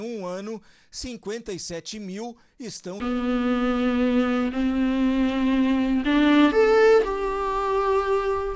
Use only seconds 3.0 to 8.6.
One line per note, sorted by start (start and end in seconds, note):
3.00 4.51 B3
4.51 6.03 C4
6.04 6.52 D4
6.52 7.02 A4
7.04 8.55 G4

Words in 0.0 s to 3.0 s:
um ano, 57 mil estão